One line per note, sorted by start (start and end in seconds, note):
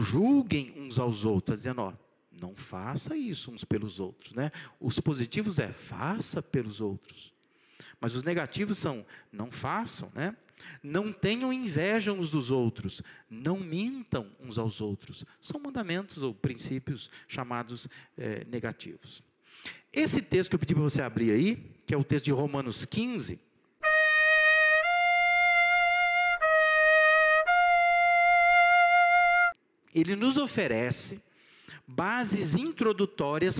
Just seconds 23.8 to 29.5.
23.83 24.82 D#5
24.82 26.39 F5
26.40 27.45 D#5
27.46 29.52 F5